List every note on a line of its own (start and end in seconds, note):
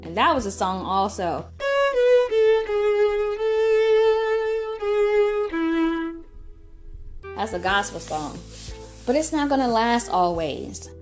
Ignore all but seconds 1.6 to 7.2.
1.60 1.93 C#5
1.93 2.29 B4
2.29 2.65 A4
2.66 3.37 G#4
3.37 4.78 A4
4.78 5.50 G#4
5.51 6.23 E4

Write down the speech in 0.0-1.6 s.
And that was a song also.